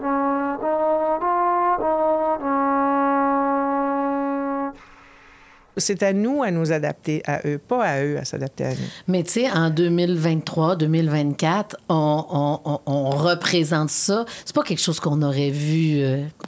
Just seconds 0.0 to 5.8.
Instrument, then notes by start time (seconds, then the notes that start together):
trombone
0.00 C#4
0.61 D#4
1.20 F4
1.80 D#4
2.39 C#4